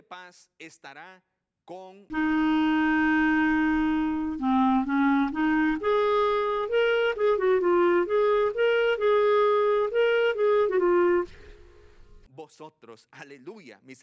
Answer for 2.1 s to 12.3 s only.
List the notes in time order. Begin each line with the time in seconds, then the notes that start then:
2.10 D#4
4.38 C4
4.84 C#4
5.31 D#4
5.80 G#4
6.68 A#4
7.16 G#4
7.37 F#4
7.60 F4
8.05 G#4
8.54 A#4
8.97 G#4
9.90 A#4
10.35 G#4
10.69 F#4
10.78 F4